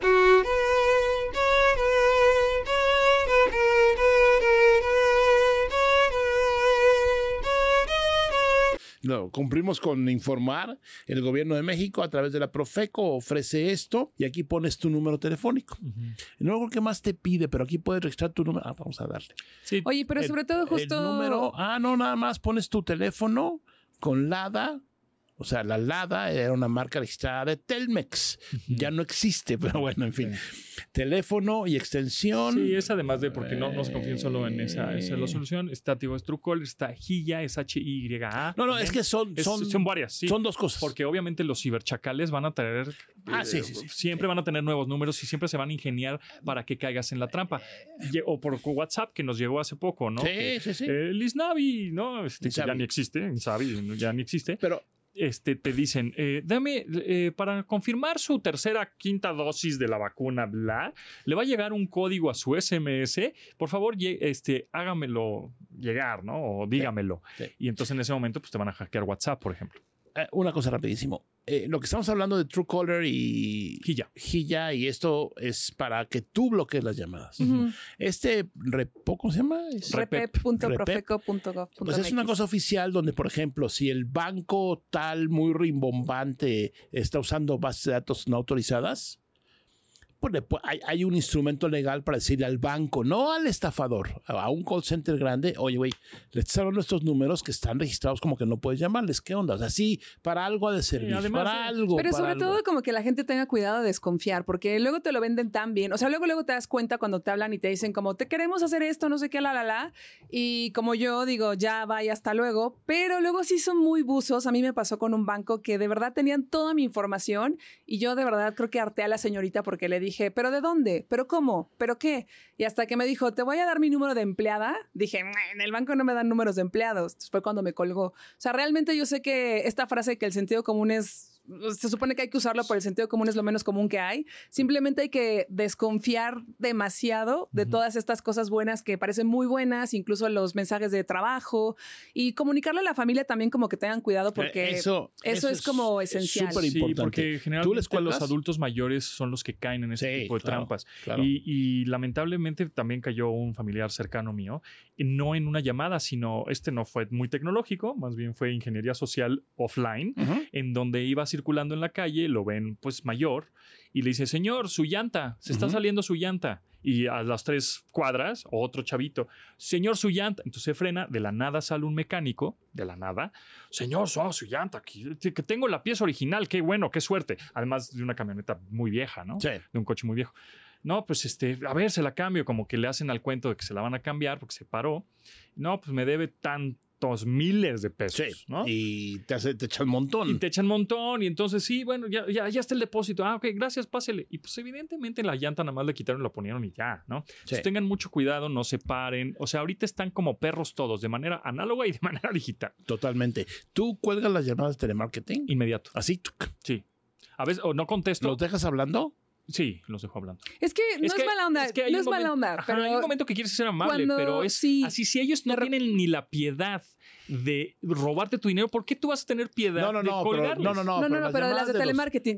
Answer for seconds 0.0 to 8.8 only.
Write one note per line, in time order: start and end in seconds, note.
0.02 0.44 F#4
0.44 1.31 B4
1.34 1.76 C#5
1.76 2.63 B4
2.66 3.26 C#5
3.26 3.48 B4
3.51 3.95 A#4
3.96 4.40 B4
4.40 4.80 A#4
4.80 5.68 B4
5.70 6.10 C#5
6.10 7.41 B4
7.43 7.87 C#5
7.87 8.31 D#5
8.31 8.74 C#5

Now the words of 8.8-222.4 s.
no, cumplimos con informar. El gobierno de México, a través de la Profeco, ofrece esto y aquí pones tu número telefónico. No creo que más te pide, pero aquí puedes registrar tu número. Ah, vamos a darle. Sí, Oye, pero El- sobre todo justo. El número, ah, no, nada más pones tu teléfono con LADA. O sea, la LADA era una marca registrada de Telmex. Ya no existe, pero bueno, en fin. Teléfono y extensión. Sí, es además de, porque no, no se confíen solo en esa, esa es la solución. Está, digo, es Truecaller, está Hilla, es H-Y-A. No, no, es que son, Es- son, son varias, sí. Son dos cosas. Porque obviamente los ciberchacales van a traer. Ah, eh, sí, sí, sí. Siempre van a tener nuevos números y siempre se van a ingeniar para que caigas en la trampa. O por WhatsApp, que nos llegó hace poco, ¿no? Sí, Que, sí, sí. eh, Lisnavi, ¿no? Este, que ya ni existe, Liznavi, ya ni existe. Pero Este, te dicen, eh, dame, eh, para confirmar su tercera, quinta dosis de la vacuna, bla, le va a llegar un código a su SMS. Por favor, este, hágamelo llegar, ¿no? O dígamelo. Sí. Y entonces en ese momento, pues te van a hackear WhatsApp, por ejemplo. Eh, una cosa rapidísimo. Eh, lo que estamos hablando de Truecaller y Hilla. Hilla, y esto es para que tú bloquees las llamadas. Este repo, ¿cómo se llama? Repep.profeco.gov.mx. Pues es una cosa oficial donde, por ejemplo, si el banco tal muy rimbombante está usando bases de datos no autorizadas, pues hay, hay un instrumento legal para decirle al banco, no al estafador, a un call center grande, oye, güey, le estás hablando estos números que están registrados como que no puedes llamarles, ¿qué onda? O sea, sí, para algo ha de servir, además para algo. Pero para sobre algo. todo como que la gente tenga cuidado de desconfiar, porque luego te lo venden tan bien. O sea, luego luego te das cuenta cuando te hablan y te dicen como, te queremos hacer esto, no sé qué, la, la, la. Y como yo digo, ya vaya, hasta luego. Pero luego sí son muy buzos. A mí me pasó con un banco que de verdad tenían toda mi información y yo de verdad creo que harté a la señorita porque le dije, ¿pero de dónde? ¿Pero cómo? ¿Pero qué? Y hasta que me dijo, te voy a dar mi número de empleada, dije, "Nah, en el banco no me dan números de empleados. Fue cuando me colgó. O sea, realmente yo sé que esta frase que el sentido común es se supone que hay que usarlo por el sentido común es lo menos común que hay. Simplemente hay que desconfiar demasiado de todas estas cosas buenas que parecen muy buenas, incluso los mensajes de trabajo y comunicarle a la familia también como que tengan cuidado porque Eh, eso, eso- eso es, es- como es esencial. súper Sí, importante. porque ¿Tú generalmente les los adultos mayores son los que caen en este Sí, tipo de claro, trampas. claro. Y, y lamentablemente también cayó un familiar cercano mío, y no en una llamada, sino este no fue muy tecnológico, más bien fue ingeniería social offline, en donde iba circulando en la calle, lo ven pues mayor, y le dice, señor, su llanta, se está saliendo su llanta. Y a las tres cuadras, otro chavito, señor, su llanta. Entonces se frena, de la nada sale un mecánico, de la nada, señor, su, su llanta, que, que tengo la pieza original, qué bueno, qué suerte. Además de una camioneta muy vieja, ¿no? Sí. De un coche muy viejo. No, pues este, a ver, se la cambio, como que le hacen al cuento de que se la van a cambiar porque se paró. No, pues me debe tantos miles de pesos, Sí, ¿no? y te, hace, te echa un montón. Y te echan un montón. Y entonces, sí, bueno, ya, ya, ya está el depósito. Ah, ok, gracias, pásele. Y pues, evidentemente, la llanta nada más le quitaron la ponieron y ya, ¿no? Entonces, tengan mucho cuidado, no se paren. O sea, ahorita están como perros todos, de manera análoga y de manera digital. Totalmente. ¿Tú cuelgas las llamadas de telemarketing? Inmediato. Así. Sí. A veces, o no contesto. ¿los dejas hablando? Sí, los dejo hablando. Es que no es, que- mala onda, es que hay no un es mala momento- onda, Ajá, pero hay un momento que quieres ser amable, cuando- pero es sí. así. Si ellos no tienen ni la piedad de robarte tu dinero, ¿por qué tú vas a tener piedad No, no, de no, pero, no, no, no. No, no, no, pero de las de los- telemarketing.